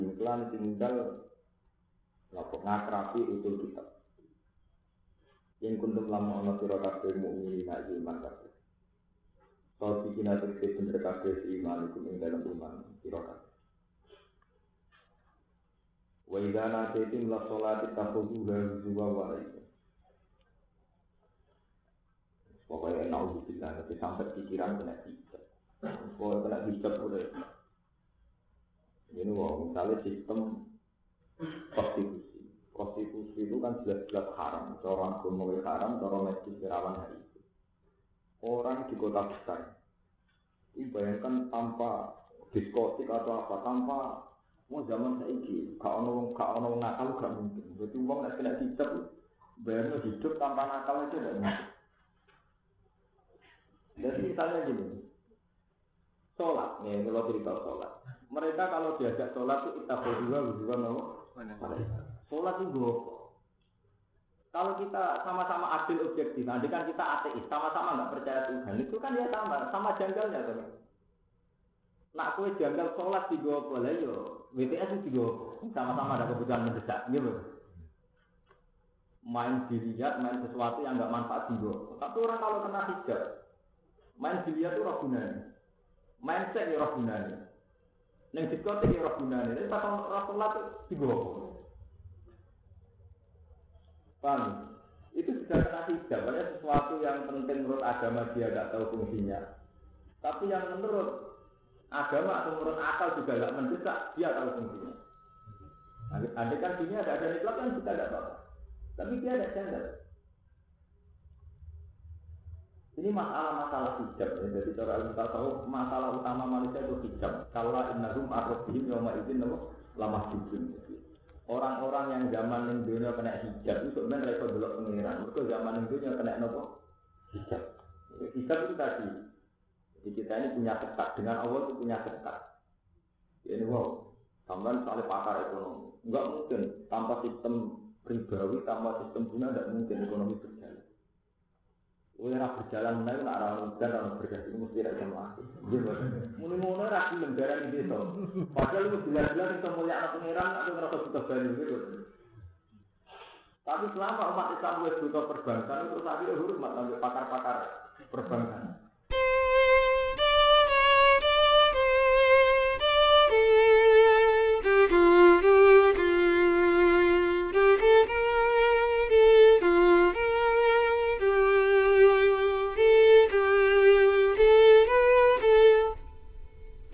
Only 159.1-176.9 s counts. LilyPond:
\new Staff \with { instrumentName = "violin" } { \time 4/4 \tempo 4 = 114 c''2 d''4 cis''4 | d''4 c''2 d''4 | a'2~ a'8 g'8 f'4 | g'4 f'2. |
g'8 a'8 ais'2 a'4 | f'4 ais'2 g'4~ | g'2 a'4 g'4~ | g'4 a'4 b'4 a'4 | }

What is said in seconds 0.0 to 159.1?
lan tinggal lapo ngakrapi utul kitab. Yang kuntum lama ana sira kabeh mukmin nak iman kabeh. Kau bikin ada bener kabeh iman iku ing dalam iman sira kabeh. Wa idza nasitum la sholati takhudhuha huwa wa Pokoknya naudzubillah, tapi sampai pikiran kena hijab. Pokoknya kena hijab udah. Ini wah, misalnya sistem konstitusi. Konstitusi itu kan jelas-jelas haram. Orang agama haram, orang medis kerawan hari itu. orang di kota besar. Ini bayangkan tanpa diskotik atau apa, tanpa mau zaman saiki, gak ono gak ono nakal gak mungkin. Jadi uang nak kena hijab, bayangnya hidup tanpa nakal itu tidak mungkin. Jadi misalnya gini, sholat, nih kalau cerita sholat. Mereka kalau diajak sholat itu kita berdua berdua nopo. Sholat itu kalau kita sama-sama adil objektif, nanti kan kita ateis, sama-sama nggak percaya Tuhan, itu kan ya sama, sama janggalnya kan. Nak kue janggal sholat di dua boleh yo, WTS di dua sama-sama ada kebutuhan mendesak, gitu. Main dilihat, main sesuatu yang nggak manfaat di dua. Tapi orang kalau kena hijab, main dilihat itu roh gunanya, main set ya roh gunanya, neng diskotik ya roh gunanya. Tapi pas orang sholat di dua Paham? Itu sudah kena hijab, sesuatu yang penting menurut agama dia tidak tahu fungsinya. Tapi yang menurut agama atau menurut akal juga tidak mendesak, dia tahu fungsinya. Andai kan dunia ada ada Islam kan kita tidak apa Tapi dia ada standar. Ini masalah-masalah hijab ya. Jadi cara ilmu tahu masalah utama manusia itu hijab. Kalau innahum arrobihim yawma izin lama hijab. Orang-orang yang zaman yang dunia kena hijab itu sebenarnya mereka belok pengiran. Mereka zaman yang dunia kena nopo hijab. Hijab itu tadi. Jadi kita ini punya ketat dengan Allah itu punya ketat. Ya ini wow. Sampai soalnya pakar ekonomi. Enggak mungkin tanpa sistem ribawi, tanpa sistem guna tidak mungkin ekonomi berjalan. Rah berjalan menaik nak arah dan arah berganti mesti ada mati. Muni ngono rah film negara ini desa. Padahal itu jelas-jelas itu mulia anak pengiran atau ngerasa butuh banyu gitu. Tapi selama umat Islam wis butuh perbankan terus akhirnya hormat sampai pakar-pakar perbankan.